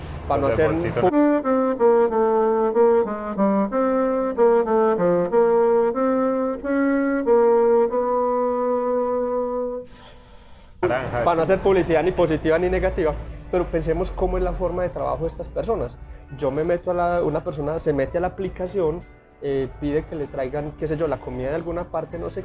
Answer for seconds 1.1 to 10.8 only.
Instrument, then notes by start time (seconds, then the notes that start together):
bassoon
1.10 D4
1.43 C4
1.78 A#3
2.09 A3
2.73 A#3
3.04 G#3
3.36 G3
3.70 C4
4.36 A#3
4.64 A3
4.97 F3
5.30 A#3
5.93 C4
6.62 C#4
7.25 A#3
7.89 B3